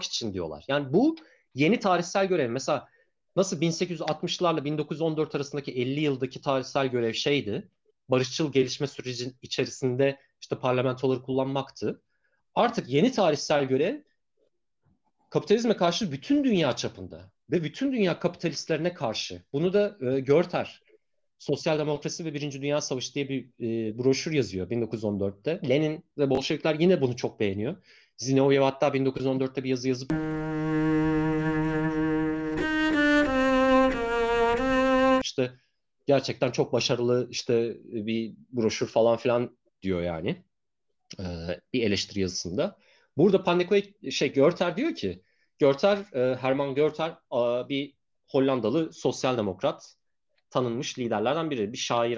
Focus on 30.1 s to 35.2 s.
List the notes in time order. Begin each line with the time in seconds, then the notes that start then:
30.10 D#3
32.61 D#4
32.93 D4
33.25 C4
33.92 A#3
34.57 C4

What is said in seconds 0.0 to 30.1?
için diyorlar. Yani bu yeni tarihsel görev. Mesela nasıl 1860'larla 1914 arasındaki 50 yıldaki tarihsel görev şeydi. Barışçıl gelişme süreci içerisinde işte parlamentoları kullanmaktı. Artık yeni tarihsel görev kapitalizme karşı bütün dünya çapında ve bütün dünya kapitalistlerine karşı. Bunu da e, Görter Sosyal Demokrasi ve Birinci Dünya Savaşı diye bir e, broşür yazıyor 1914'te. Lenin ve Bolşevikler yine bunu çok beğeniyor. Zinoviev hatta 1914'te bir yazı yazıp